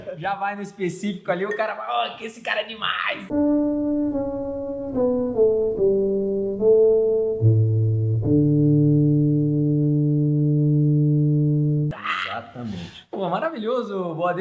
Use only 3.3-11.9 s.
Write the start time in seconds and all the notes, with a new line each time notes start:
3.30 D4
4.11 C#4
4.94 B3
5.34 A3
5.77 G3
6.58 A3
7.40 A2
8.24 D3